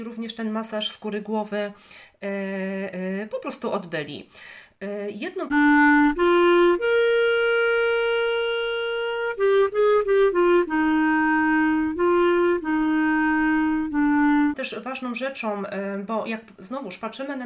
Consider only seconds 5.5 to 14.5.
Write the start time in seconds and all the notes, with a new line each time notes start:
5.50 D4
6.15 F4
6.78 A#4
9.37 G4
9.71 G#4
10.04 G4
10.32 F4
10.66 D#4
11.95 F4
12.60 D#4
13.89 D4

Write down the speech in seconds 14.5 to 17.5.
też ważną rzeczą, e, bo jak znowuż patrzymy na